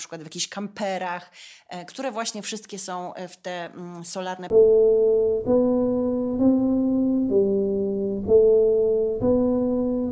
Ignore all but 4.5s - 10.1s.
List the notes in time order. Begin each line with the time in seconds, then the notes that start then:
4.50 A3
5.45 B3
6.38 C4
7.29 G3
8.26 A3
9.20 B3